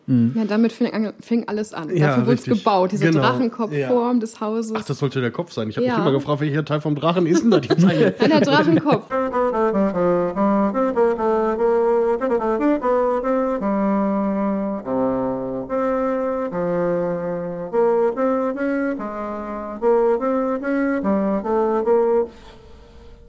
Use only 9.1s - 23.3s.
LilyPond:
\new Staff \with { instrumentName = "bassoon" } { \time 4/4 \tempo 4 = 146 c'8 b8 a8 g8 f4 g4 | c'8 ais8 a4 ais4. c'16 ais16 | a8 d'8 b4 c'4 g4~ | g2 c2 |
c'2 f2~ | f4 ais4 c'4 cis'4 | gis2 ais4 c'4 | cis'4 g4 a4 ais4 | }